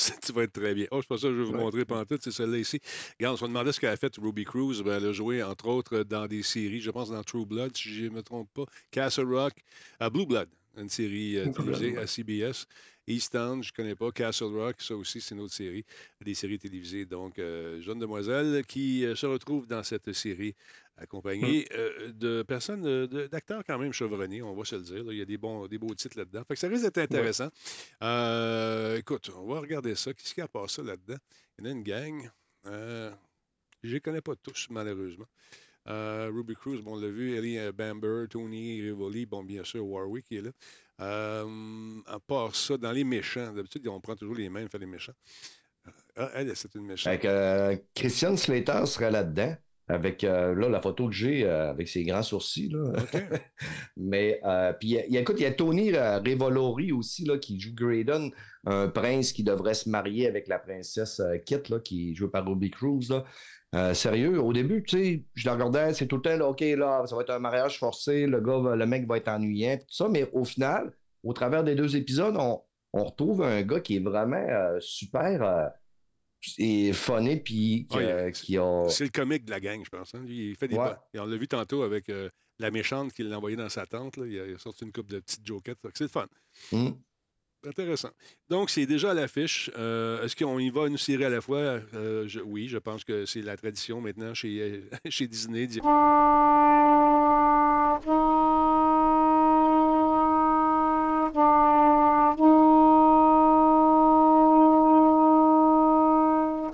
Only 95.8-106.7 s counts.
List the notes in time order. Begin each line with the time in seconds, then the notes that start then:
95.80 D4
98.03 D#4
101.31 D4
102.35 D#4